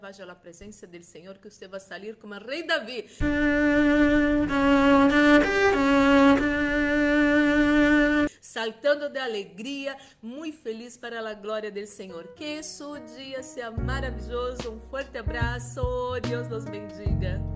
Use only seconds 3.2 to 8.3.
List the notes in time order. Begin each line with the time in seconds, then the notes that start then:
3.20 D4
4.49 C#4
5.10 D4
5.43 G4
5.73 C#4
6.39 D4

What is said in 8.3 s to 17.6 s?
saltando de alegria, muito feliz para a glória do Senhor. Que seu dia seja maravilhoso. Um forte abraço. Deus nos bendiga.